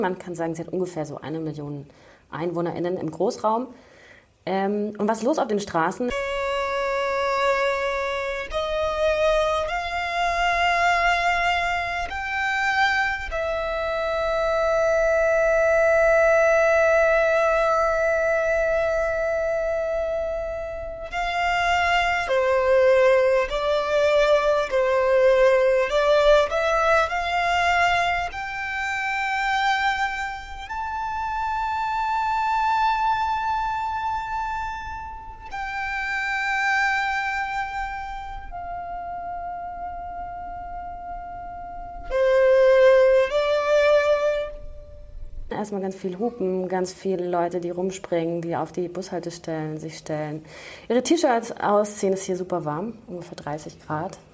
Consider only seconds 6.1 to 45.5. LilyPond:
\new Staff \with { instrumentName = "violin" } { \time 4/4 \tempo 4 = 50 cis''2 dis''4 f''4~ | f''4 g''4 e''2~ | e''1~ | e''8 f''4 c''4 d''4 c''8~ |
c''8 d''8 e''8 f''4 g''4.~ | g''8 a''2.~ a''8~ | a''8 g''2~ g''8 f''4~ | f''2 c''4 d''4 | }